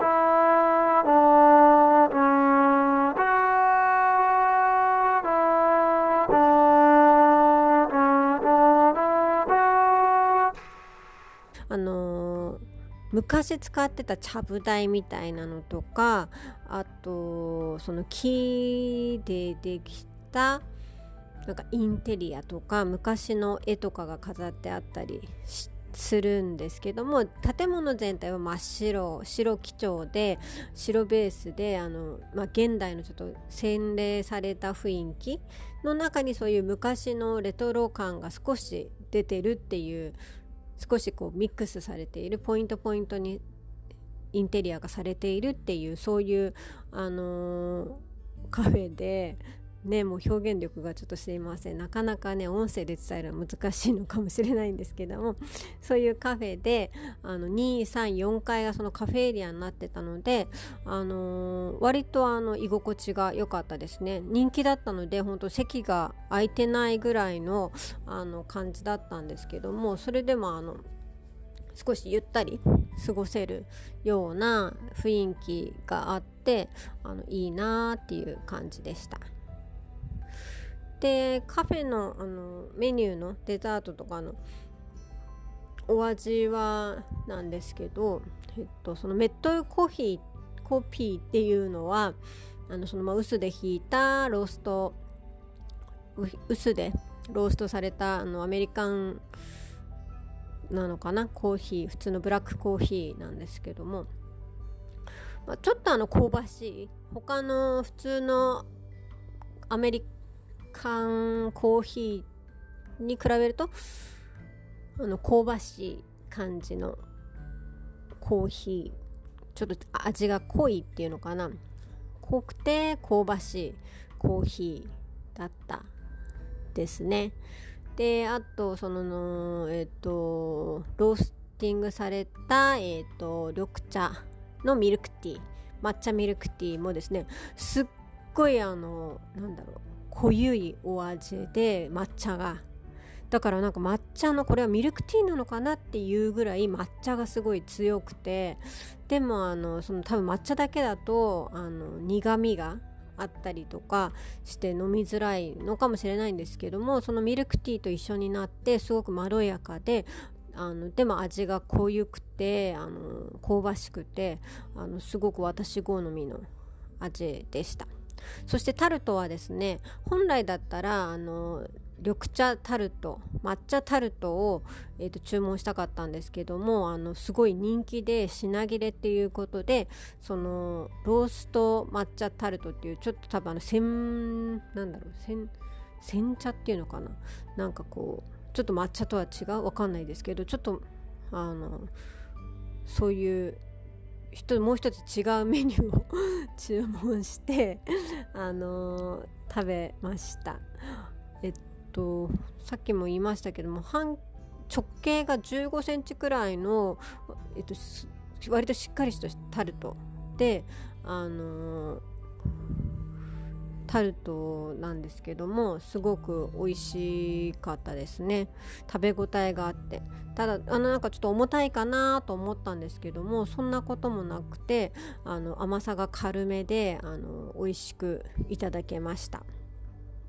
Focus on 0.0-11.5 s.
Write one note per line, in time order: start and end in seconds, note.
0.00 1.04 E4
1.04 2.10 D4
2.10 3.15 C#4
3.17 5.23 F#4
5.23 6.28 E4
6.31 7.89 D4
7.89 8.42 C#4
8.42 8.94 D4
8.94 9.47 E4
9.49 10.54 F#4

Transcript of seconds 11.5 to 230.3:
あのー、昔使ってたちゃぶ台みたいなのとかあとその木でできたなんかインテリアとか昔の絵とかが飾ってあったりしてするんですけども建物全体は真っ白白基調で白ベースであの、まあ、現代のちょっと洗礼された雰囲気の中にそういう昔のレトロ感が少し出てるっていう少しこうミックスされているポイントポイントにインテリアがされているっていうそういうあのー、カフェでねもう表現力がちょっとすいませんなかなかね音声で伝えるのは難しいのかもしれないんですけどもそういうカフェで あの234階がそのカフェエリアになってたので あのー、割とあの居心地が良かったですね人気だったので本当席が空いてないぐらいのあの感じだったんですけどもそれでもあの少しゆったり過ごせるような雰囲気があってあのいいなーっていう感じでした。でカフェのあのメニューのデザートとかのお味はなんですけど、えっと、そのメットコーヒーコピーっていうのはあのそのまあ薄でひいたロースト薄でローストされたあのアメリカンなのかな？コーヒー普通のブラックコーヒーなんですけども、まあ、ちょっとあの香ばしい。他の普通のアメリ缶コーヒーに比べるとあの香ばしい感じのコーヒーちょっと味が濃いっていうのかな。濃くて香ばしいコーヒーだったですね。であとそのえっ、ー、とロースティングされたえっ、ー、と緑茶のミルクティー抹茶ミルクティーもですねすっごいあのなんだろう濃ゆいお味で抹茶がだからなんか抹茶のこれはミルクティーなのかなっていうぐらい抹茶がすごい強くてでもあのその多分抹茶だけだとあの苦味があったりとかして飲みづらいのかもしれないんですけどもそのミルクティーと一緒になってすごくまろやかであのでも味が濃ゆくてあの香ばしくてあのすごく私好みの味でした。そしてタルトはですね本来だったらあの緑茶タルト抹茶タルトを、えーと、注文したかったんですけどもあのすごい人気で品切れっていうことでそのロースト抹茶タルトっていうちょっと多分あの煎なんだろう煎煎茶っていうのかな。なんかこうちょっと抹茶とは違うわかんないですけどちょっとあのそういうもう一つ違うメニューを注文してあのー、食べました。えっとさっきも言いましたけども半 直径が15センチくらいの、えっと、割としっかりしたタルトであのータルトなんですけどもすごく美味しかったですね。食べ応えがあって。ただあのなんかちょっと重たいかなと思ったんですけどもそんなこともなくてあの甘さが軽めであの美味しくいただけました、